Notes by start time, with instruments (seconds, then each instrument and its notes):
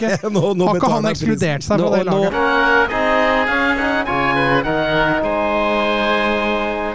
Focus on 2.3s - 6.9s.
2.30 cello A#3, trombone C#4, oboe A#4 F#5
2.87 cello C4, trombone D#4, oboe G#4 D#5
3.46 trombone C#4, cello C#4, oboe F5
3.77 trombone D#4, oboe F#5
4.05 cello C#3, trombone F4, oboe C#5 G#5
4.35 oboe B4
4.63 cello D#3, trombone D#4, oboe A#4 F#5
5.22 cello G#3, oboe C5 G#5